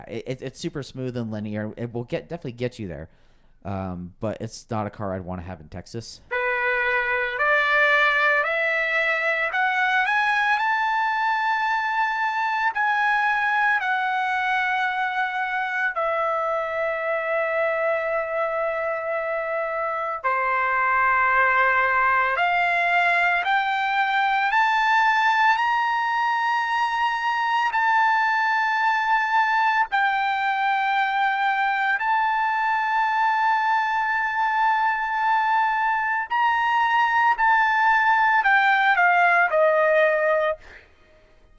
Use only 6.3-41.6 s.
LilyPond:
\new Staff \with { instrumentName = "trumpet" } { \time 4/4 \tempo 4 = 56 b'4 d''4 e''4 fis''8 gis''8 | a''2 gis''4 fis''4~ | fis''4 e''2.~ | e''4 c''2 f''4 |
g''4 a''4 ais''2 | a''2 g''2 | a''1 | ais''4 a''4 g''8 f''8 dis''4 | }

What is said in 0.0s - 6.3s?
It, it, it's super smooth and linear. It will get definitely get you there. Um, but it's not a car I'd want to have in Texas.